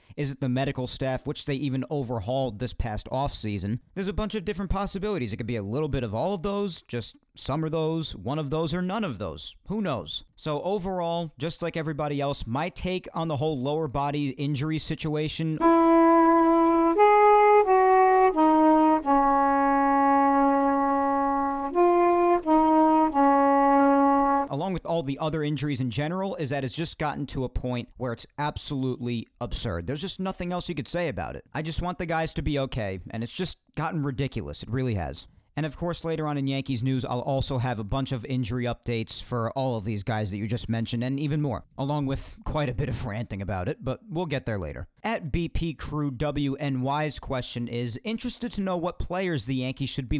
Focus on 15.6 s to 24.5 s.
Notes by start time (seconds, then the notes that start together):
15.60 E4
16.95 G#4
17.63 F#4
18.31 D#4
19.01 C#4
21.71 F4
22.42 D#4
23.09 C#4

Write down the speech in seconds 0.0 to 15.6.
Is it the medical staff, which they even overhauled this past offseason? There's a bunch of different possibilities. It could be a little bit of all of those, just some of those, one of those, or none of those. Who knows? So, overall, just like everybody else, my take on the whole lower body injury situation,